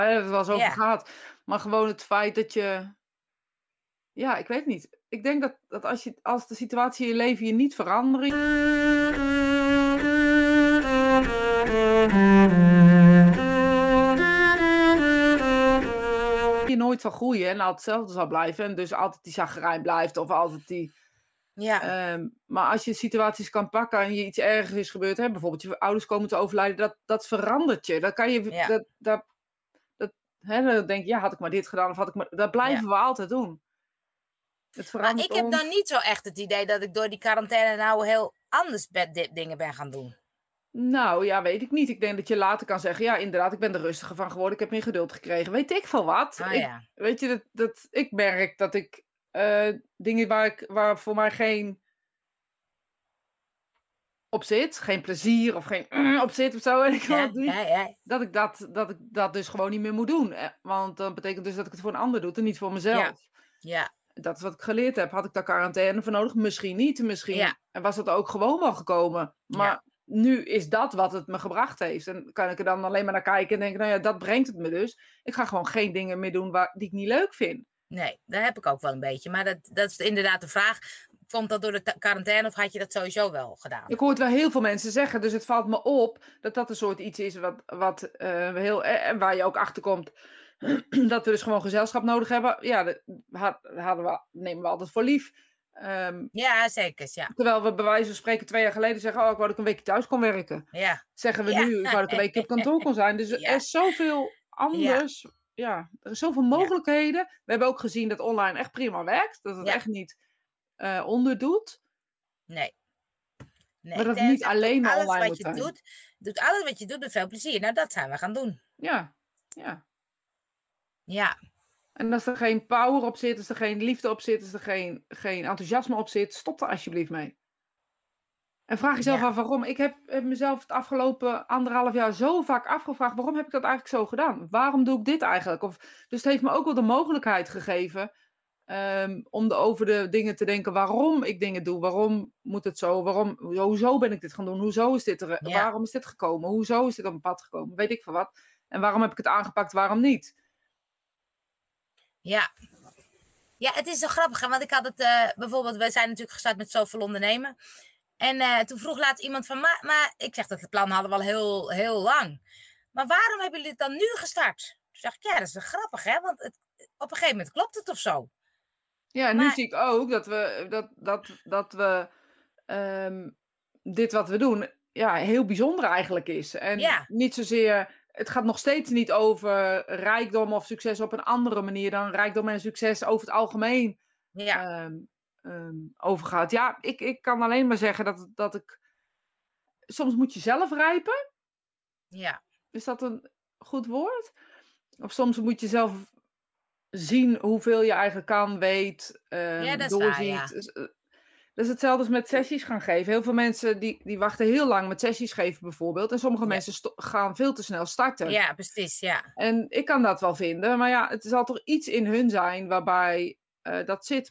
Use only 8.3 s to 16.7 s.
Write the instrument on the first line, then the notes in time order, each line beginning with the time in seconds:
cello
8.30 D4
9.16 C#4
10.01 D4
10.82 C4
11.25 A#3
11.67 A3
12.11 G3
12.49 F3
13.36 C4
14.17 F4
14.57 E4
14.97 D4
15.38 C4
15.84 A#3